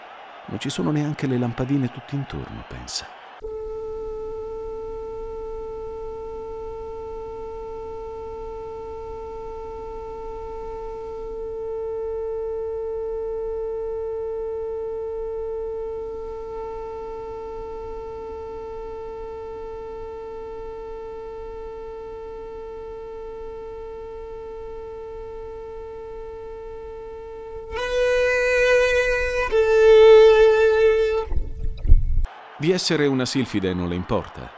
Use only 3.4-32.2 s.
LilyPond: \new Staff \with { instrumentName = "violin" } { \time 4/4 \tempo 4 = 69 a'1~ | a'1~ | a'1~ | a'1~ |
a'1~ | a'1~ | a'1 | b'2 a'2 | }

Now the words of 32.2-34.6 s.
Di essere una silfide non le importa.